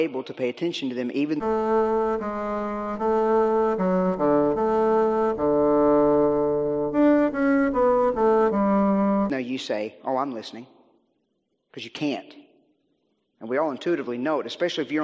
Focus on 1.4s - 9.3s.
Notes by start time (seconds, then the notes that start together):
1.40 A3
2.19 G#3
2.98 A3
3.77 F#3
4.17 D3
4.55 A3
5.37 D3
6.92 D4
7.32 C#4
7.72 B3
8.15 A3
8.51 G3